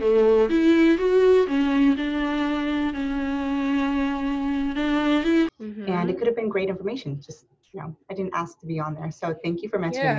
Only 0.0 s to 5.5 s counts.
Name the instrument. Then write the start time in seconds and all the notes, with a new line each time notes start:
viola
0.00 A3
0.49 E4
0.98 F#4
1.47 C#4
1.96 D4
2.93 C#4
4.75 D4
5.24 E4